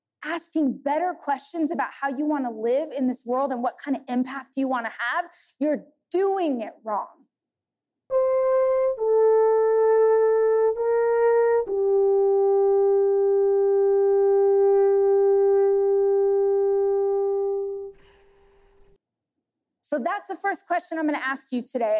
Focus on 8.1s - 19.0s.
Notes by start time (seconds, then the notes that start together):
8.10 C5
8.98 A4
10.76 A#4
11.67 G4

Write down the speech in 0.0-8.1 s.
asking better questions about how you want to live in this world and what kind of impact you want to have, you're doing it wrong.